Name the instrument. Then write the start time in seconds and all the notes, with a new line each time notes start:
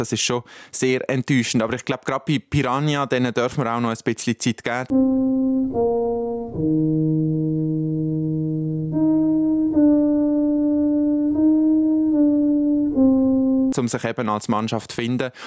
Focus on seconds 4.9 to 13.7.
tuba
4.90 C4
5.73 A#3
6.54 D#3
8.91 D#4
9.73 D4
11.34 D#4
12.11 D4
12.95 C4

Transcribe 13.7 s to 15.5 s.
um sich eben als Mannschaft zu finden